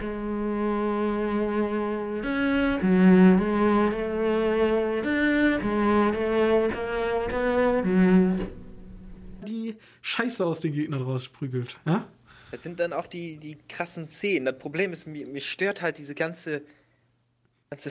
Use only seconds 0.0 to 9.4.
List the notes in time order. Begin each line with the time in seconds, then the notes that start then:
0.00 G#3
2.23 C#4
2.82 F#3
3.38 G#3
3.91 A3
5.03 D4
5.62 G#3
6.13 A3
6.73 A#3
7.30 B3
7.83 F#3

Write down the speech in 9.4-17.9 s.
die Scheiße aus den Gegnern rausprügelt. Ja? Das sind dann auch die, die krassen Szenen. Das Problem ist, mir, mir stört halt diese ganze, ganze